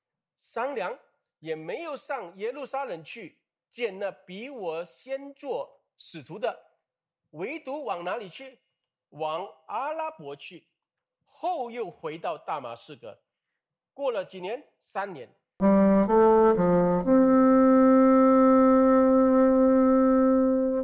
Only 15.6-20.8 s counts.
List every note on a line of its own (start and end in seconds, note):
15.60 16.07 G3
16.07 16.54 A3
16.56 17.03 F3
17.03 20.84 C4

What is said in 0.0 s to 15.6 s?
商量，也没有上耶路撒冷去见那比我先做使徒的，唯独往哪里去？往阿拉伯去，后又回到大马士革。过了几年，三年，